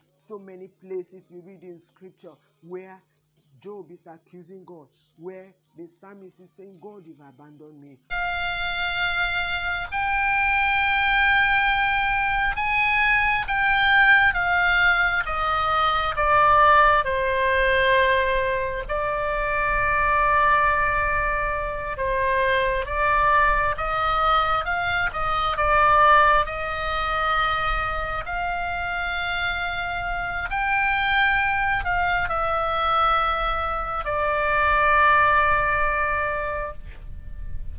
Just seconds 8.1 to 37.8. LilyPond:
\new Staff \with { instrumentName = "oboe" } { \time 4/4 \tempo 4 = 67 f''2 g''2~ | g''4 gis''4 g''4 f''4 | dis''4 d''4 c''2 | d''2.~ d''8 c''8~ |
c''8 d''4 dis''4 f''8 dis''8 d''8~ | d''8 dis''2 f''4.~ | f''4 g''4. f''8 e''4~ | e''4 d''2. | }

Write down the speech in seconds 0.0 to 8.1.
So many places you read in scripture where Job is accusing God, where the psalmist is saying, God, you've abandoned me.